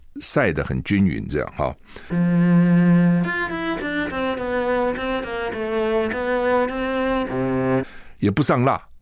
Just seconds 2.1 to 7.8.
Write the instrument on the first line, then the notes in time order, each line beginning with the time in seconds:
cello
2.10 F3
3.24 F4
3.50 E4
3.80 D4
4.10 C4
4.37 B3
4.96 C4
5.23 A#3
5.53 A3
6.12 B3
6.69 C4
7.29 C3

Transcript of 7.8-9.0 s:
也不上蜡。